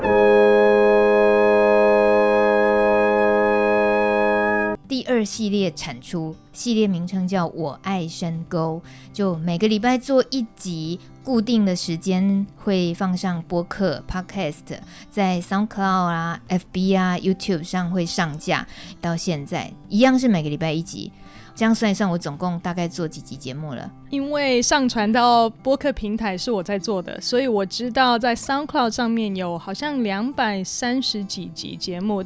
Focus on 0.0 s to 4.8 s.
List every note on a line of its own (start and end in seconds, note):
0.00 4.75 G#3
0.00 4.75 D#4
0.00 4.75 C5
0.00 4.75 G#5